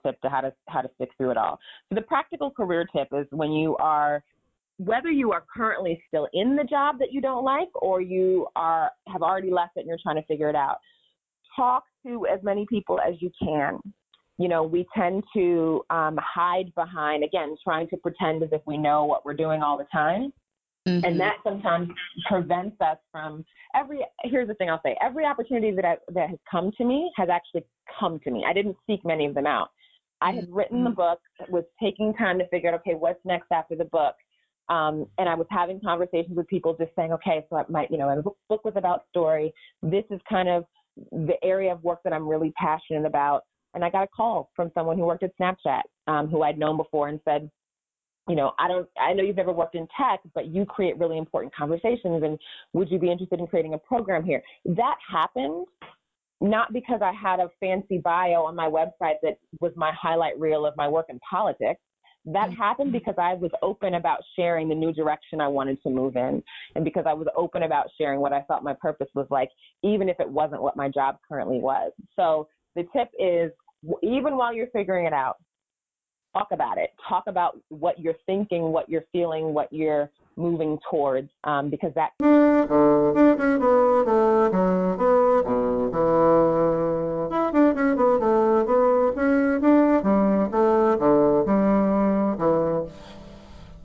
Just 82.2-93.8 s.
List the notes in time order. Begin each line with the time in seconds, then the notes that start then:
82.20 D4
82.68 D3
83.13 D4
83.37 C#4
83.59 B3
84.04 A3
84.51 F#3
84.97 B3
85.43 B2
85.91 E3
87.29 E4
87.52 D4
87.74 C#4
87.96 B3
88.19 A3
88.65 B3
89.15 C#4
89.60 D4
90.03 G3
90.51 A3
90.99 D3
91.45 G3
92.38 E3